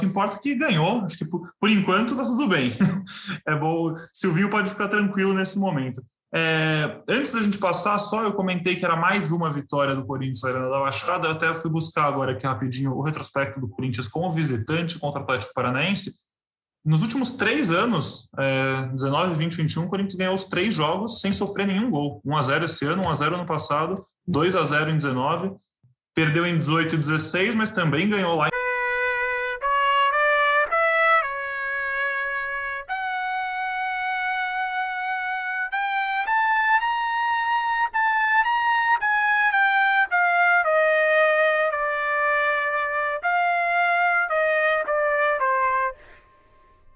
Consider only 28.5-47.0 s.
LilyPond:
\new Staff \with { instrumentName = "trumpet" } { \time 4/4 \tempo 4 = 110 b'2 cis''4 d''4 | e''4 cis''2. | fis''1~ | fis''4~ fis''16 g''4 a''4 ais''8.~ |
ais''4~ ais''16 a''4 ais''4 gis''8.~ | gis''16 g''4 f''4 dis''4.~ dis''16~ | dis''16 d''2~ d''8. f''4~ | f''4 dis''4 d''4 c''4 | }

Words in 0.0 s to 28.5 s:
importa é que ganhou, acho que por, por enquanto tá tudo bem. é bom, Silvinho pode ficar tranquilo nesse momento. É, antes da gente passar, só eu comentei que era mais uma vitória do Corinthians na Arena da Baixada. Eu até fui buscar agora aqui rapidinho o retrospecto do Corinthians como visitante contra o Atlético Paranaense. Nos últimos três anos, é, 19, 20, 21, o Corinthians ganhou os três jogos sem sofrer nenhum gol. 1x0 esse ano, 1x0 ano passado, 2x0 em 19. Perdeu em 18 e 16, mas também ganhou lá